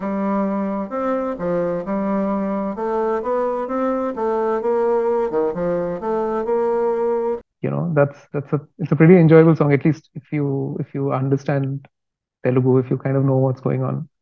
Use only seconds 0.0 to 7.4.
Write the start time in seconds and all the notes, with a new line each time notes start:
0.00 G3
0.89 C4
1.38 F3
1.85 G3
2.75 A3
3.22 B3
3.67 C4
4.15 A3
4.61 A#3
5.30 D#3
5.54 F3
6.00 A3
6.44 A#3